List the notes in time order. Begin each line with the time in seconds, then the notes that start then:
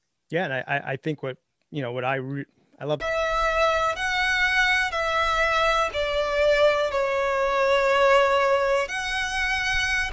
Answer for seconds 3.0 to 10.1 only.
3.00 E5
3.95 F#5
4.91 E5
5.93 D5
6.91 C#5
8.87 F#5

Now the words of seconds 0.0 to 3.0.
yeah and i i think what you know what i re- i love